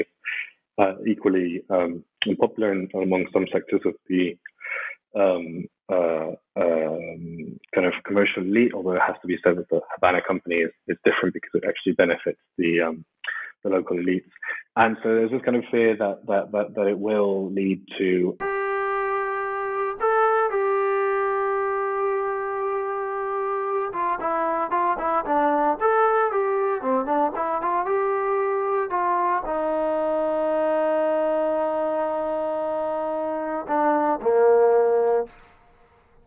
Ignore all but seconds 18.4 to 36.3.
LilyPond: \new Staff \with { instrumentName = "trombone" } { \time 4/4 \tempo 4 = 114 g'2. a'4 | g'1~ | g'2~ g'8 f'8 e'4 | f'8 e'8 d'4 a'4 g'4 |
c'8 d'8 e'8 f'8 g'2 | f'4 dis'2.~ | dis'1~ | dis'4 d'4 ais2 | }